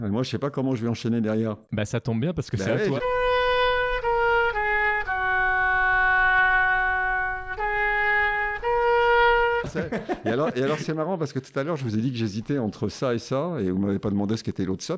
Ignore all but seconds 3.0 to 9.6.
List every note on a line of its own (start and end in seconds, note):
3.00 4.02 B4
4.02 4.53 A#4
4.53 5.04 G#4
5.06 7.57 F#4
7.57 8.58 G#4
8.62 9.64 A#4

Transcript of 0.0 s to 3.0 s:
Moi, je sais pas comment je vais enchaîner derrière. Bah ça tombe bien parce que Bah c'est à ouais, toi.